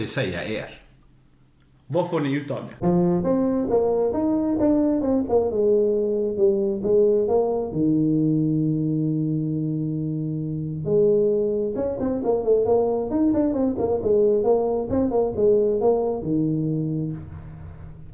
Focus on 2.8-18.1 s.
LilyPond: \new Staff \with { instrumentName = "tuba" } { \time 4/4 \tempo 4 = 134 f4 c'4 ais4 dis'4 | d'4 c'8 ais8 gis2 | g4 gis4 ais4 dis4~ | dis1~ |
dis2 gis2 | cis'8 c'8 ais8 a8 ais4 dis'8 d'8 | c'8 ais8 gis4 ais4 c'8 ais8 | gis4 ais4 dis2 | }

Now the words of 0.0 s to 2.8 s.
det säga er? Vad får ni ut av det?